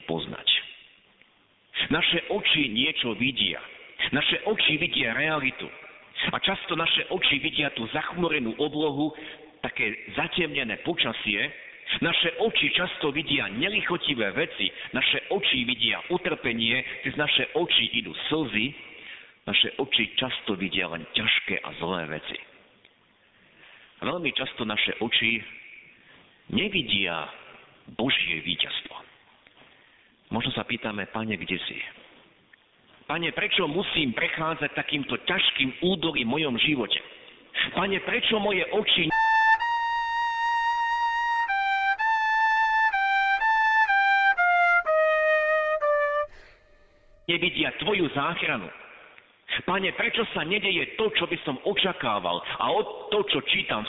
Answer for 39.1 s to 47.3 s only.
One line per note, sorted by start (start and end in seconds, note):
39.10 39.58 A5
39.59 41.48 A#5
41.48 41.95 G5
41.98 42.92 A5
42.92 43.39 G5
43.40 43.87 A5
43.87 44.34 G5
44.36 44.84 F5
44.85 45.80 D#5
45.80 46.28 D5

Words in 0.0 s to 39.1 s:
poznať. Naše oči niečo vidia, naše oči vidia realitu. A často naše oči vidia tú zachmorenú oblohu, také zatemnené počasie. Naše oči často vidia nelichotivé veci. Naše oči vidia utrpenie, cez naše oči idú slzy. Naše oči často vidia len ťažké a zlé veci. Veľmi často naše oči nevidia Božie víťazstvo. Možno sa pýtame, pane, kde si? Pane, prečo musím prechádzať takýmto ťažkým údolím v mojom živote? Pane, prečo moje oči